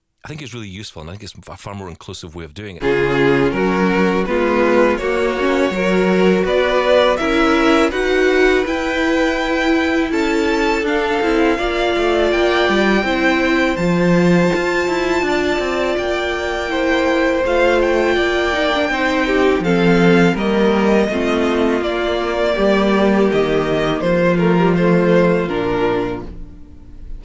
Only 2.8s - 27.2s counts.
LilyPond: <<
  \new Staff \with { instrumentName = "violin" } { \time 4/4 \tempo 4 = 82 gis'4 ais'4 b'4 cis''4~ | cis''4 d''4 e''4 fis''4 | g''2 a''4 f''4~ | f''4 g''2 a''4~ |
a''2 g''2 | f''8 g''2~ g''8 f''4 | dis''2 d''2 | dis''4 c''8 ais'8 c''4 ais'4 | }
  \new Staff \with { instrumentName = "violin" } { \time 4/4 f'4 fis'4 f'4 fis'4 | ais'4 b'4 ais'4 b'4~ | b'2 a'2 | d''2 c''2~ |
c''4 d''2 c''4~ | c''4 d''4 c''8 g'8 a'4 | ais'4 f'2 g'4~ | g'4 f'2. | }
  \new Staff \with { instrumentName = "viola" } { \time 4/4 cis'2 b4 ais8 cis'8 | fis'2 e'4 fis'4 | e'2. d'8 e'8 | f'2 e'4 f'4~ |
f'2. e'4 | f'4. dis'16 d'16 dis'4 c'4 | ais4 c'4 ais2~ | ais4. a16 g16 a4 d'4 | }
  \new Staff \with { instrumentName = "cello" } { \time 4/4 cis4 fis4 gis4 ais4 | fis4 b4 cis'4 dis'4 | e'2 cis'4 d'8 c'8 | ais8 a8 ais8 g8 c'4 f4 |
f'8 e'8 d'8 c'8 ais2 | a4 ais4 c'4 f4 | g4 a4 ais4 g4 | dis4 f2 ais,4 | }
>>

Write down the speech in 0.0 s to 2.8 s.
I think is really useful. And I think it's a far more inclusive way of doing it.